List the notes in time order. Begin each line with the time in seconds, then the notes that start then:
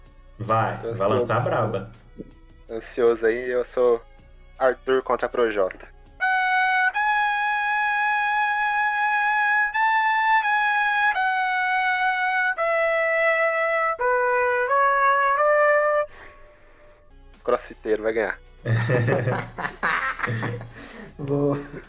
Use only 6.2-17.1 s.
6.20 F#5
6.93 G#5
9.73 A5
10.43 G#5
11.14 F#5
12.57 E5
13.99 B4
14.68 C#5
15.37 D5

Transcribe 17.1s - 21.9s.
Crossfiteiro vai ganhar. Boa.